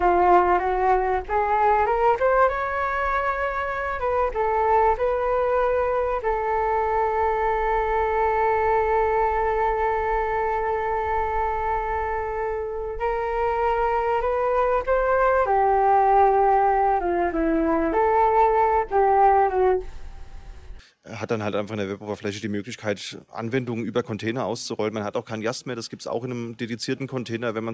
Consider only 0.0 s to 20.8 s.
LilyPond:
\new Staff \with { instrumentName = "flute" } { \time 4/4 \tempo 4 = 97 f'4 fis'4 gis'4 ais'8 c''8 | cis''2~ cis''8 b'8 a'4 | b'2 a'2~ | a'1~ |
a'1~ | a'4 ais'2 b'4 | c''4 g'2~ g'8 f'8 | e'4 a'4. g'4 fis'8 | }